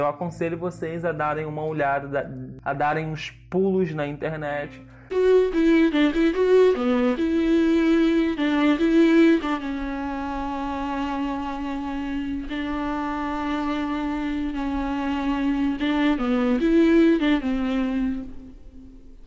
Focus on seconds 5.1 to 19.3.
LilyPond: \new Staff \with { instrumentName = "viola" } { \time 4/4 \tempo 4 = 146 fis'4 e'4 d'8 e'8 fis'4 | b4 e'2. | d'4 e'4. d'8 cis'4~ | cis'1~ |
cis'2 d'2~ | d'2. cis'4~ | cis'2 d'4 b4 | e'4. d'8 c'2 | }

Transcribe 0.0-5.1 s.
Eu aconselho vocês a darem uma olhada, a darem uns pulos na internet